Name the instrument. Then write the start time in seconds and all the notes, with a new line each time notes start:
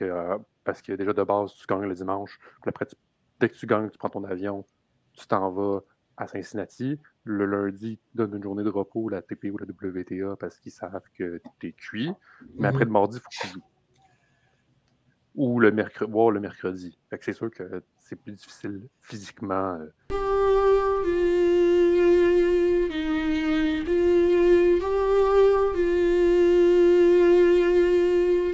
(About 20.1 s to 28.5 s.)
viola
20.10 G4
21.04 F4
22.90 D#4
23.86 F4
24.80 G4
25.74 F4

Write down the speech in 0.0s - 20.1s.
euh, parce que déjà de base, tu gagnes le dimanche. Puis après, dès que tu gagnes, tu prends ton avion, tu t'en vas à Cincinnati. Le lundi, tu donnes une journée de repos, la TP ou la WTA, parce qu'ils savent que tu es cuit. Mais après le mardi, il faut que tu joues. Ou le mercredi, voir le mercredi. c'est sûr que c'est plus difficile physiquement euh,